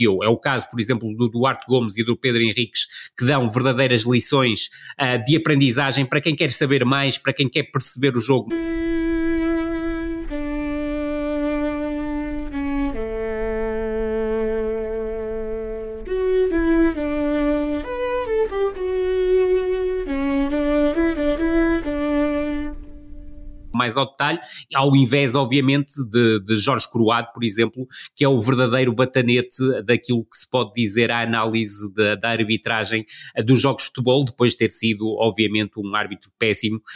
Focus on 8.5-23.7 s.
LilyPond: \new Staff \with { instrumentName = "viola" } { \time 4/4 \tempo 4 = 135 e'1 | d'1~ | d'4 cis'4 a2~ | a1~ |
a4 fis'4 e'4 d'4~ | d'4 b'4 a'8 g'8 fis'4~ | fis'2 cis'4 d'4 | e'8 d'8 e'4 d'2 | }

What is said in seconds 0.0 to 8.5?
eu. É o caso, por exemplo, do Duarte Gomes e do Pedro Henriques, que dão verdadeiras lições uh, de aprendizagem para quem quer saber mais, para quem quer perceber o jogo jogo